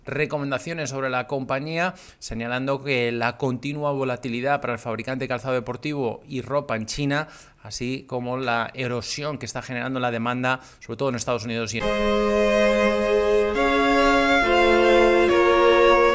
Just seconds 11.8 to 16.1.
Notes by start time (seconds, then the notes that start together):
11.80 G#3 G#4 C5 D#5
13.54 C#4 C#5 F5
14.41 A3 F4 C5
15.28 A#3 A#4 C#5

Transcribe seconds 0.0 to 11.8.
recomendaciones sobre la compañía, señalando que la continua volatilidad para el fabricante de calzado deportivo y ropa en China así como la erosión que está generando la demanda, sobre todo en Estados Unidos y